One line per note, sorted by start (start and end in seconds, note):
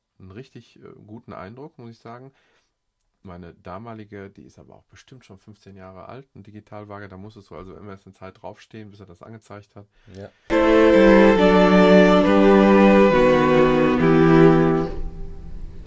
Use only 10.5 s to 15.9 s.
10.50 10.93 A3
10.50 11.37 E4
10.50 12.24 A4
10.50 11.37 C5
10.94 11.34 G3
11.34 12.21 F#3
11.34 13.11 D4
11.34 12.23 D5
12.23 13.10 G3
12.23 13.12 G4
12.23 13.97 B4
13.10 13.97 D#3
13.10 14.86 B3
13.10 13.99 F#4
13.99 14.86 E3
13.99 14.87 E4
13.99 14.86 G4